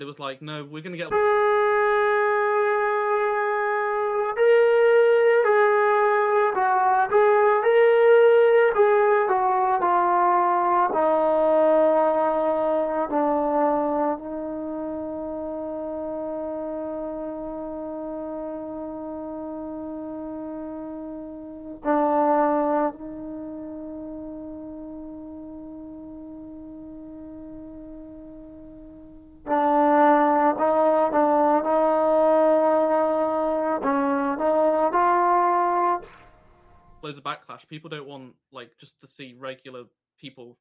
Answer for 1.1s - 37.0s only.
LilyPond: \new Staff \with { instrumentName = "trombone" } { \time 4/4 \tempo 4 = 55 gis'2. ais'4 | gis'4 fis'8 gis'8 ais'4 gis'8 fis'8 | f'4 dis'2 d'4 | dis'1~ |
dis'2. d'4 | dis'1~ | dis'2 d'4 dis'8 d'8 | dis'2 cis'8 dis'8 f'4 | }